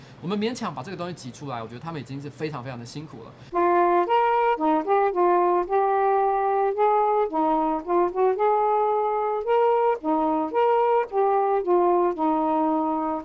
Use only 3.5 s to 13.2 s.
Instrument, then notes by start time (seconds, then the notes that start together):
saxophone
3.52 F4
4.06 A#4
4.56 D#4
4.84 G4
5.11 F4
5.66 G4
6.74 G#4
7.28 D#4
7.84 F4
8.11 F#4
8.35 G#4
9.44 A#4
10.00 D#4
10.51 A#4
11.10 G4
11.62 F4
12.14 D#4